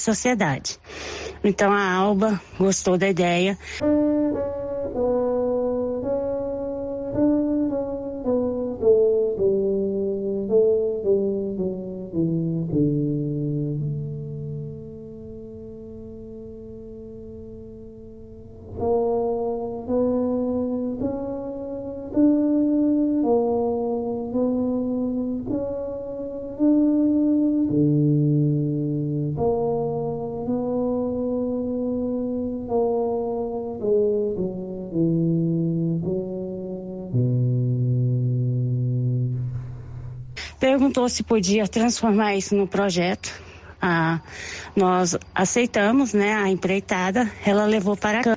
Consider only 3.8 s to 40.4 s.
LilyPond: \new Staff \with { instrumentName = "tuba" } { \time 4/4 \tempo 4 = 54 d'8 cis'8 b4 cis'4 d'8 cis'8 | b8 a8 g4 a8 g8 fis8 e8 | d4 a2.~ | a4. ais4 b4 cis'8~ |
cis'8 d'4 ais4 b4 cis'8~ | cis'8 d'4 d4. ais4 | b2 ais4 gis8 fis8 | e4 fis4 b,2 | }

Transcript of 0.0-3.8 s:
sociedade. Então a Alba gostou da ideia,